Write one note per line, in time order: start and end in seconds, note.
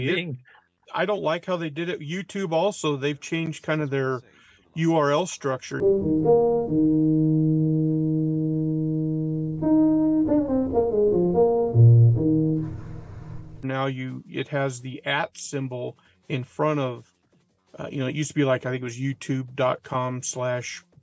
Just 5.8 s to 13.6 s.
5.80 6.01 G3
6.01 6.22 D#3
6.24 6.67 A#3
6.67 9.61 D#3
9.61 10.25 D#4
10.28 10.47 D4
10.47 10.69 C4
10.73 10.90 A#3
10.90 11.12 G#3
11.12 11.33 F3
11.33 11.73 A#3
11.73 12.15 A#2
12.16 12.59 D#3